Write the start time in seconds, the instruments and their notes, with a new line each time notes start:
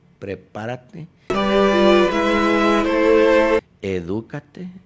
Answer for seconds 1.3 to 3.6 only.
1.30 cello G3, viola G4, violin B4 D5
1.72 viola F4
2.10 cello G#3, viola E4, violin E5
2.84 cello A3, violin A4 C5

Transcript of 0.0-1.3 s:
prepárate,